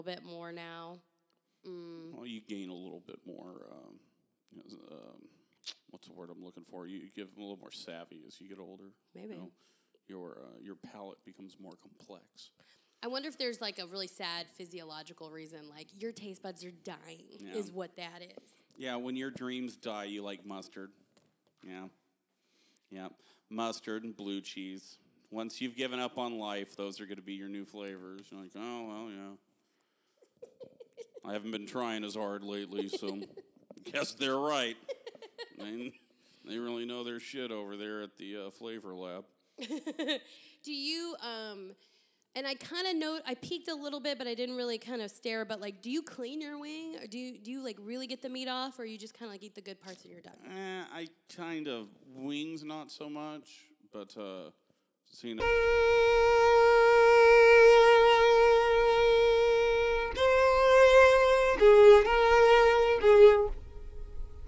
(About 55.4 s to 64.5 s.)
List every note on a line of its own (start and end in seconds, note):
55.40 60.12 A#4
60.15 61.57 C5
61.59 62.05 G#4
62.05 62.99 A#4
63.01 63.48 G#4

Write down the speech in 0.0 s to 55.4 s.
bit more now. Well, you gain a little bit more. Um, you know, um, what's the word I'm looking for? You, you give them a little more savvy as you get older. Maybe. You know, your uh, your palate becomes more complex. I wonder if there's like a really sad physiological reason, like your taste buds are dying, Yeah. is what that is. Yeah, when your dreams die, you like mustard. Yeah. Yeah. Mustard and blue cheese. Once you've given up on life, those are going to be your new flavors. You're like, oh, well, yeah. I haven't been trying as hard lately, so guess they're right. They, they really know their shit over there at the uh, flavor lab. Do you um and I kind of know I peeked a little bit, but I didn't really kind of stare. But like, do you clean your wing, or do you do you like really get the meat off, or you just kind of like eat the good parts and you're done? Eh, I kind of wings not so much, but uh, seeing